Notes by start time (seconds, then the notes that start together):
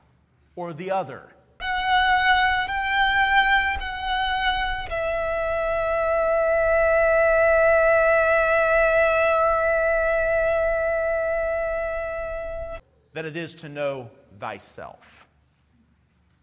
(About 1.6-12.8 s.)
1.60 F#5
2.68 G5
3.80 F#5
4.89 E5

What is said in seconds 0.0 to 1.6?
or the other